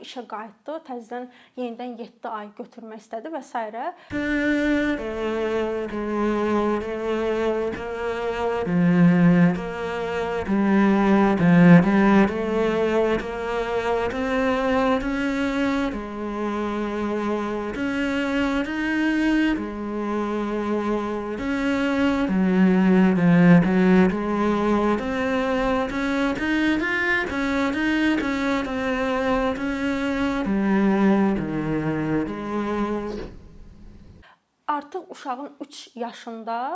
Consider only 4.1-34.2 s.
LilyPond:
\new Staff \with { instrumentName = "cello" } { \time 4/4 \tempo 4 = 66 d'4 a4 gis4 a4 | ais4 f4 ais4 g4 | f8 g8 a4 ais4 c'4 | cis'4 gis2 cis'4 |
dis'4 gis2 cis'4 | fis4 f8 fis8 gis4 c'4 | cis'8 dis'8 f'8 cis'8 dis'8 cis'8 c'4 | cis'4 g4 dis4 gis4 | }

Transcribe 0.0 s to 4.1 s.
işə qayıtdı, təzədən yenidən 7 ay götürmək istədi və s.